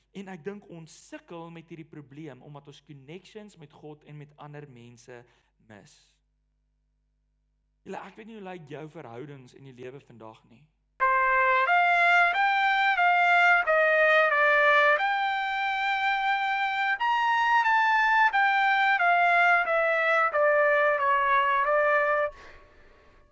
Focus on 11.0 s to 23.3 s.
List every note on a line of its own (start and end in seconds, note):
11.00 11.66 C5
11.66 12.33 F5
12.33 12.96 G5
12.96 13.63 F5
13.66 14.30 D#5
14.30 14.97 D5
14.98 16.98 G5
16.99 17.64 A#5
17.64 18.31 A5
18.32 18.98 G5
18.98 19.65 F5
19.65 20.32 E5
20.32 20.98 D5
20.98 21.65 C#5
21.65 22.32 D5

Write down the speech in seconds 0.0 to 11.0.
En ek dink ons sukkel met hierdie probleem omdat ons connections met God en met ander mense mis Julle ek weet nie hoe lyk jou verhoudings in die lewe vandag nie.